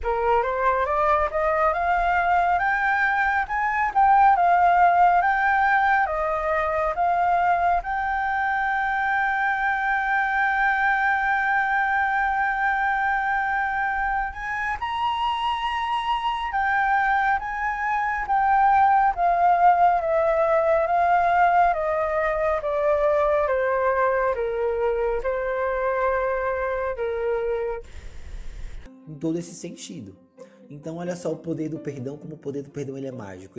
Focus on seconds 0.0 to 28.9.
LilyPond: \new Staff \with { instrumentName = "flute" } { \time 4/4 \tempo 4 = 69 ais'8 c''8 d''8 dis''8 f''4 g''4 | gis''8 g''8 f''4 g''4 dis''4 | f''4 g''2.~ | g''1~ |
g''8 gis''8 ais''2 g''4 | gis''4 g''4 f''4 e''4 | f''4 dis''4 d''4 c''4 | ais'4 c''2 ais'4 | }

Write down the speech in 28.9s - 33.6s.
em todo esse sentido. Então, olha só o poder do perdão, como o poder do perdão ele é mágico.